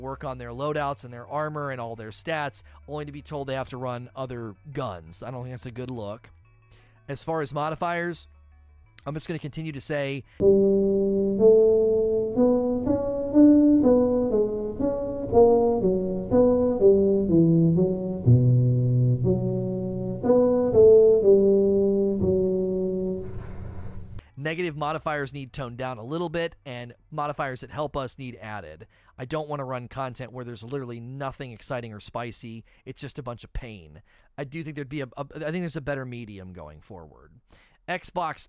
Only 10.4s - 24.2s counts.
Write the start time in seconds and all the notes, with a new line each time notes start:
10.40 G3
11.38 A3
12.36 B3
12.85 C#4
13.32 D4
13.83 B3
14.30 G#3
14.79 C#4
15.32 A#3
15.81 F#3
16.31 B3
16.79 G3
17.28 E3
17.75 F#3
18.25 B2
19.23 F#3
20.23 B3
20.73 A3
21.22 G3
22.21 F#3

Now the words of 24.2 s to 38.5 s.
negative modifiers need toned down a little bit, and modifiers that help us need added. I don't want to run content where there's literally nothing exciting or spicy. It's just a bunch of pain. I do think there'd be a, a I think there's a better medium going forward. Xbox